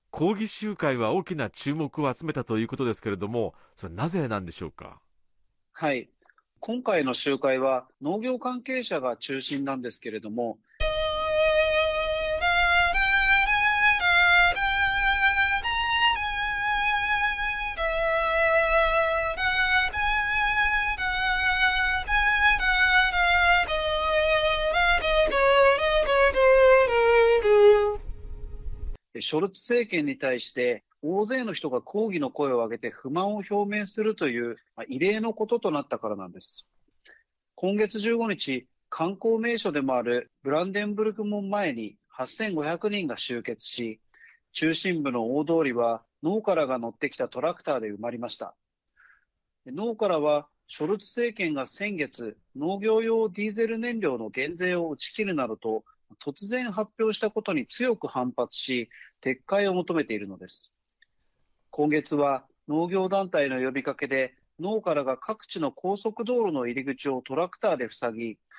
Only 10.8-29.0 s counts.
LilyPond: \new Staff \with { instrumentName = "violin" } { \time 4/4 \tempo 4 = 112 dis''2. f''4 | g''4 gis''4 f''4 g''4~ | g''4 ais''4 gis''2~ | gis''4 e''2. |
fis''4 gis''2 fis''4~ | fis''4 gis''4 fis''4 f''4 | dis''2 f''8 dis''8 cis''4 | dis''8 cis''8 c''4 ais'4 gis'4 | }